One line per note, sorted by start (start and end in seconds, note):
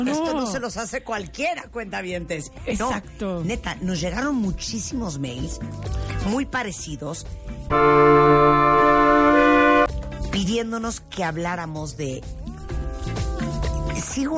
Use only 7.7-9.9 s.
7.70 8.78 D3
7.70 9.86 F4
7.70 9.32 A4
7.70 9.86 D5
8.80 9.86 D4
9.32 9.86 B4